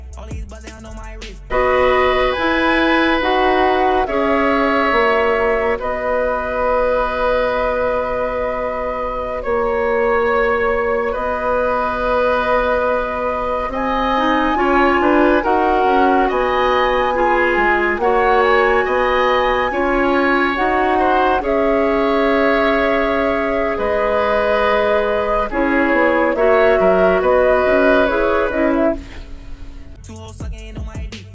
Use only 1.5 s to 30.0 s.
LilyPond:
<<
  \new Staff \with { instrumentName = "flute" } { \time 4/4 \tempo 4 = 70 dis''4 gis''4 fis''4 e''4~ | e''4 dis''2.~ | dis''4~ dis''16 cis''2 dis''8.~ | dis''2~ dis''16 gis''4.~ gis''16~ |
gis''16 fis''4 gis''2 fis''8 gis''16~ | gis''2~ gis''16 fis''4 e''8.~ | e''2 dis''2 | cis''4 e''4 dis''4 cis''8 dis''16 e''16 | }
  \new Staff \with { instrumentName = "oboe" } { \time 4/4 b'2. cis''4~ | cis''4 b'2.~ | b'4~ b'16 cis''2 b'8.~ | b'2~ b'16 dis''4 cis''8 b'16~ |
b'16 ais'4 dis''4 gis'4 cis''8.~ | cis''16 dis''4 cis''4. c''8 cis''8.~ | cis''2 b'2 | gis'4 cis''8 ais'8 b'2 | }
  \new Staff \with { instrumentName = "clarinet" } { \time 4/4 fis'4 e'4 fis'4 gis'4 | fis'1~ | fis'1~ | fis'2~ fis'8. dis'8 f'8.~ |
f'16 fis'2 f'4 fis'8.~ | fis'4~ fis'16 f'4 fis'4 gis'8.~ | gis'1 | e'4 fis'2 gis'8 e'8 | }
  \new Staff \with { instrumentName = "bassoon" } { \time 4/4 b4 e'4 dis'4 cis'4 | ais4 b2.~ | b4~ b16 ais2 b8.~ | b2~ b16 c'4 cis'8 d'16~ |
d'16 dis'8 cis'8 b4. gis8 ais8.~ | ais16 b4 cis'4 dis'4 cis'8.~ | cis'2 gis2 | cis'8 b8 ais8 fis8 b8 cis'8 e'8 cis'8 | }
>>